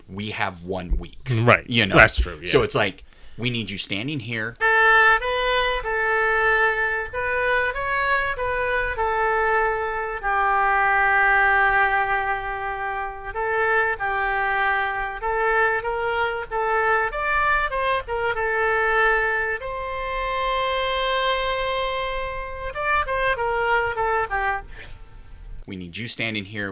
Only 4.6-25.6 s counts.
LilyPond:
\new Staff \with { instrumentName = "oboe" } { \time 4/4 \tempo 4 = 96 a'4 b'4 a'2 | b'4 cis''4 b'4 a'4~ | a'4 g'2.~ | g'2 a'4 g'4~ |
g'4 a'4 ais'4 a'4 | d''4 c''8 ais'8 a'2 | c''1~ | c''4 d''8 c''8 ais'4 a'8 g'8 | }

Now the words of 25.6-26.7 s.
We need you standing here.